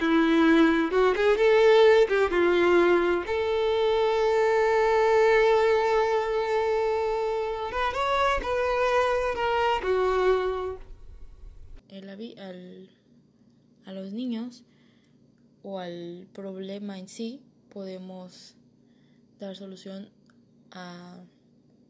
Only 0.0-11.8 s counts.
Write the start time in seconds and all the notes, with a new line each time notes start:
0.00 E4
0.91 F#4
1.16 G#4
1.37 A4
2.08 G4
2.30 F4
3.26 A4
7.72 B4
7.93 C#5
8.42 B4
9.35 A#4
9.82 F#4